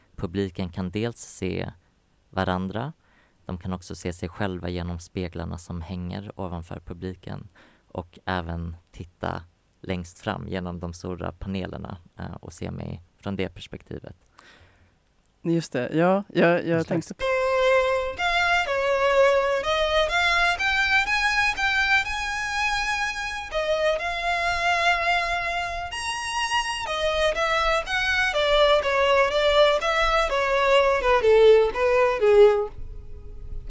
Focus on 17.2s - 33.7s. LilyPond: \new Staff \with { instrumentName = "violin" } { \time 4/4 \tempo 4 = 124 c''2 f''4 cis''4~ | cis''4 dis''4 f''4 g''4 | gis''4 g''4 gis''2~ | gis''4 dis''4 f''2~ |
f''2 ais''2 | dis''4 e''4 fis''4 d''4 | cis''4 d''4 e''4 cis''4~ | cis''8 b'8 a'4 b'4 gis'4 | }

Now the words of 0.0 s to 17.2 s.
publiken kan dels se varandra, de kan också se sig själva genom speglarna som hänger ovanför publiken och även titta längst fram genom de stora panelerna uh, och se mig från det perspektivet. Just det, ja, jag, jag tänkte på...